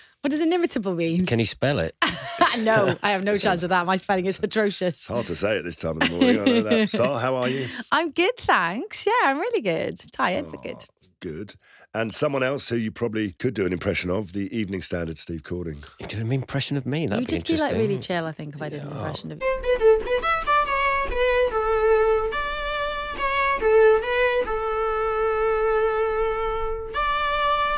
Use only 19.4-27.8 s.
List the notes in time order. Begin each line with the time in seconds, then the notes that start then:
19.40 C5
19.63 B4
19.79 A4
20.06 B4
20.22 E5
20.46 D5
20.66 C#5
21.10 B4
21.50 A4
22.31 D5
23.18 C#5
23.60 A4
24.02 B4
24.45 A4
26.94 D5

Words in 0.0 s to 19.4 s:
What does inimitable mean? Can you spell it? no, I have no chance of that. My spelling is atrocious. It's hard to say at this time of the morning. I know that. How are you? I'm good, thanks. Yeah, I'm really good. Tired, but oh, good. Good. And someone else who you probably could do an impression of, the Evening Standard, Steve Cording. You do an impression of me? That'd You'd just be like really chill, I think, if I did an impression of